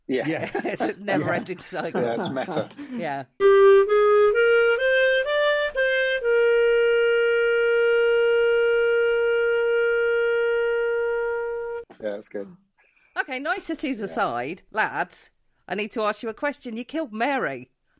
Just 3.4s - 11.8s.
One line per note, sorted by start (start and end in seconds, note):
3.40 3.86 G4
3.86 4.33 G#4
4.33 4.77 A#4
4.77 5.24 C5
5.25 5.71 D5
5.75 6.21 C5
6.21 11.83 A#4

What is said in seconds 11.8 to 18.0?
Yeah, it's good. Okay, niceties aside, lads, I need to ask you a question. You killed Mary.